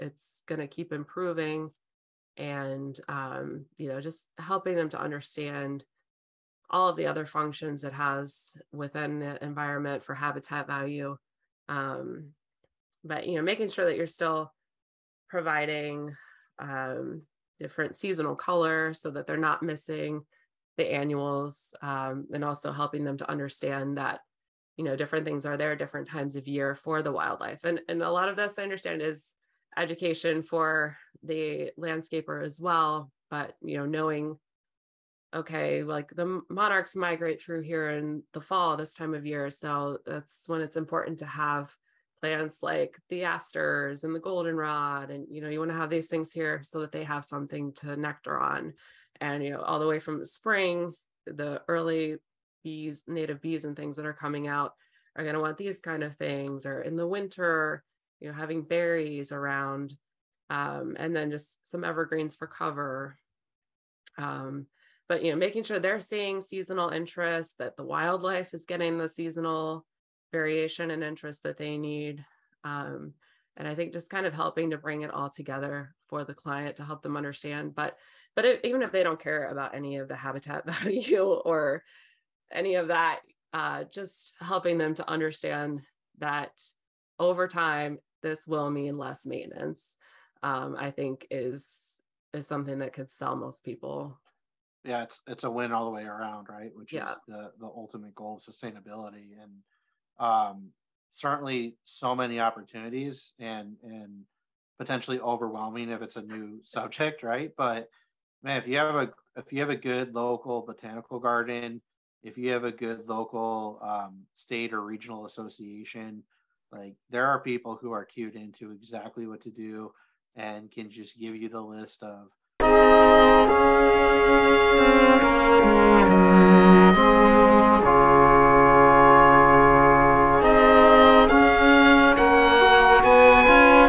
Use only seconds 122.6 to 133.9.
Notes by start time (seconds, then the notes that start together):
122.60 C4 D#4 G#4 D#5
123.47 C#4 F5
124.77 C4
125.20 A#3 A#4
125.63 G#3
126.08 F#3 D#5
126.94 G#3 C4 G#4
127.82 C#3 F4 C#5
130.41 C4 D#4 D#5
131.28 C#4 F5
132.16 A#3 A#4 F#5
132.60 F#4
133.03 B3 B4 G#5
133.47 C#4 F4